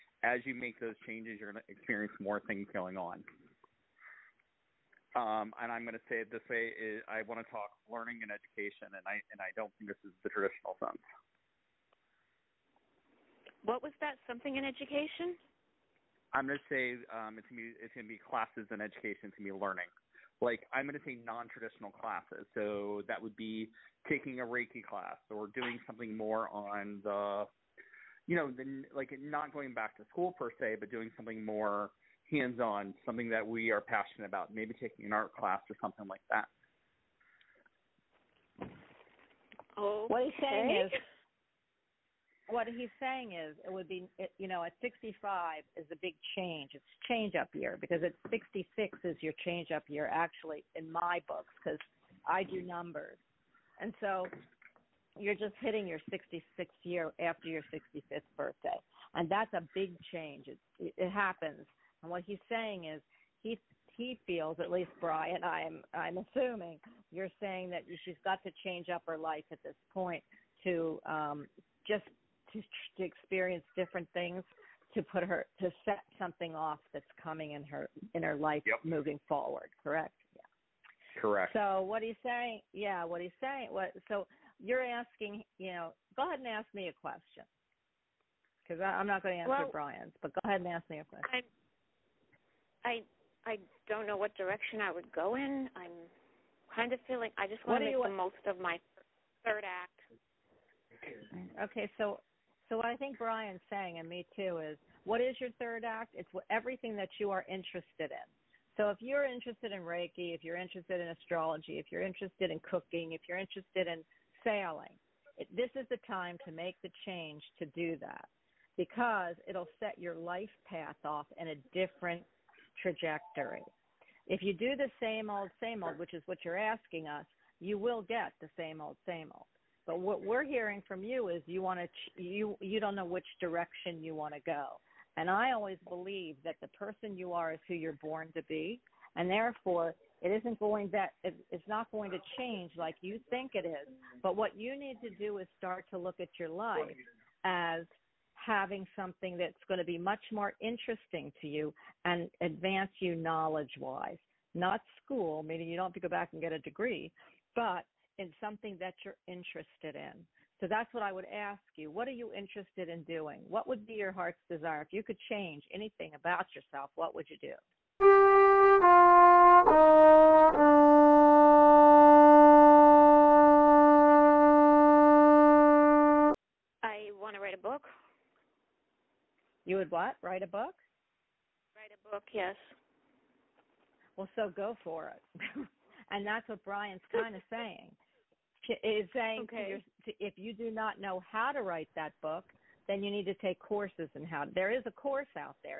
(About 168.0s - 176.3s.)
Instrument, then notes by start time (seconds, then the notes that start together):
trombone
168.00 G4
168.81 F4
169.69 D#4
170.54 D4